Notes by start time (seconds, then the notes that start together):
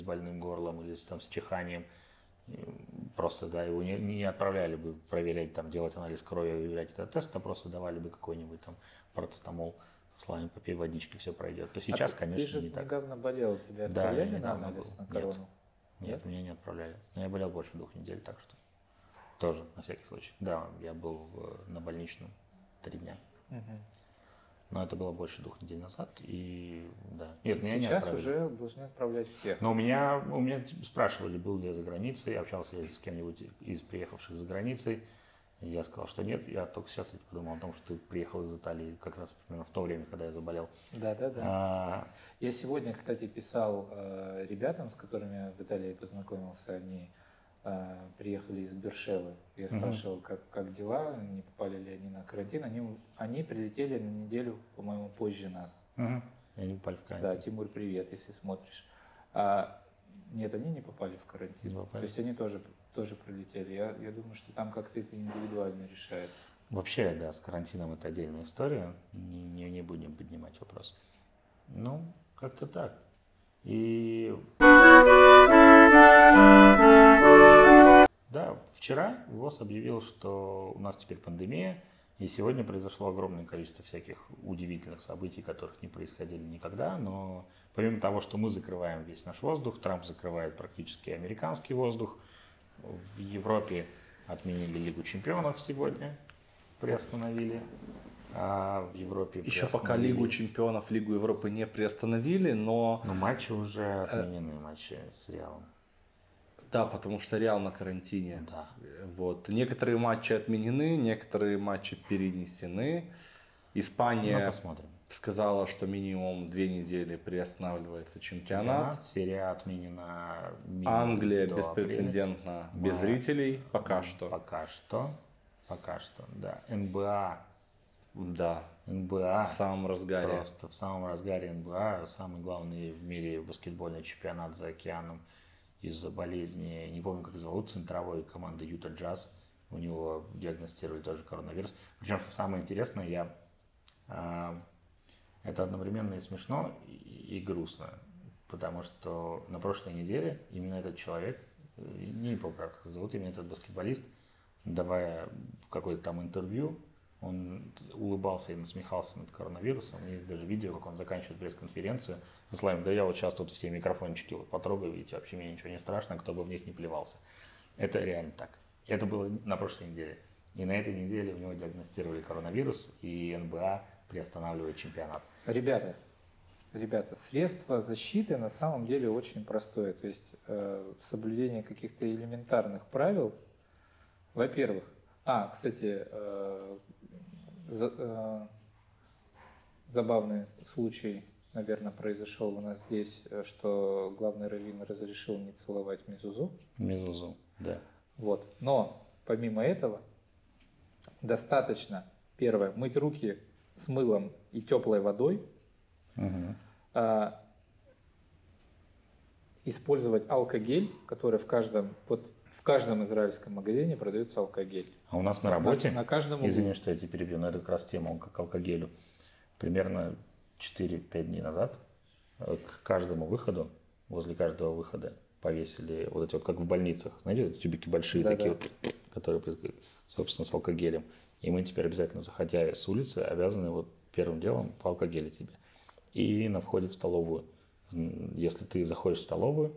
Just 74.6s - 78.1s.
74.60 B3 D4 F#4 B4
74.78 E4 C#5
75.05 F#4 B4 D5
75.45 C#4 E4 A4 E5
75.90 D4 F#5
76.33 G3 B4 E5
76.76 A3 C#4 A4
77.18 D3 F#4 D5
77.64 D4 F#5
77.85 B4